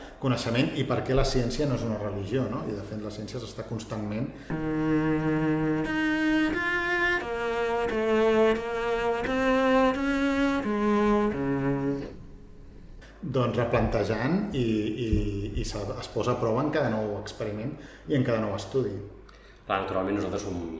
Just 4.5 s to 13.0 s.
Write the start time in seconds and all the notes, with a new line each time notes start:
4.50 D#3
5.84 D#4
6.53 F4
7.20 A#3
7.90 A3
8.55 A#3
9.27 C4
9.95 C#4
10.63 G#3
11.32 C#3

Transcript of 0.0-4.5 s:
coneixement i per què la ciència no és una religió, no? I de fet la ciència s'està constantment